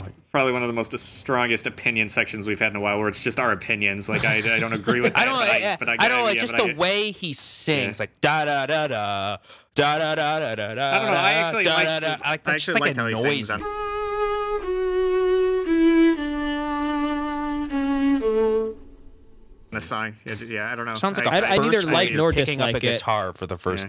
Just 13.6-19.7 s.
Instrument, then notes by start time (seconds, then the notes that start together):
viola
13.60 G#4
14.63 F#4
15.66 E4
16.16 D4
17.70 C#4
18.20 A3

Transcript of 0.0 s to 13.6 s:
This is probably one of the most strongest opinion sections we've had in a while, where it's just our opinions. Like I, I don't agree with. That, I don't. But I, yeah, but I, I don't idea, like just the way he sings, yeah. like da da da da. Da, da, da, da, da, da, I don't know. I actually da, like, da, da, I, I actually like, like how he sings on